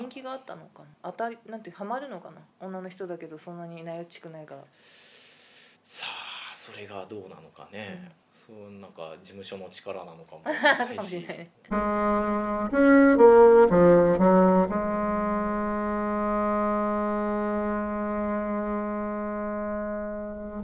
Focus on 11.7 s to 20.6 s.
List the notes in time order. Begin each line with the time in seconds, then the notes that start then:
11.70 G#3
12.71 C#4
13.17 A#3
13.69 F3
14.18 F#3
14.69 G#3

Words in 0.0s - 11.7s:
人気があったのかな？当たりなんてハマるのかな？女の人だけどそんなになよっちくないから。さあそれがどうなのかね、そうなんか事務所の力なのかも。ない。ね